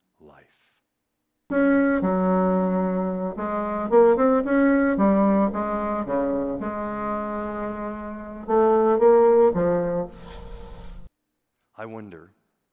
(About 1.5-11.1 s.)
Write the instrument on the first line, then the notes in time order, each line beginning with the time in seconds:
bassoon
1.50 C#4
2.01 F#3
3.36 G#3
3.90 A#3
4.16 C4
4.44 C#4
4.97 G3
5.52 G#3
6.05 C#3
6.60 G#3
8.47 A3
8.98 A#3
9.53 F3